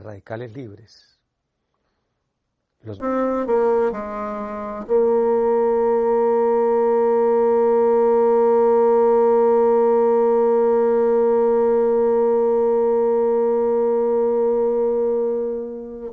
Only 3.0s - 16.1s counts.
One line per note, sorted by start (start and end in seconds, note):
3.00 3.46 C4
3.46 3.91 A#3
3.91 4.85 G#3
4.87 16.12 A#3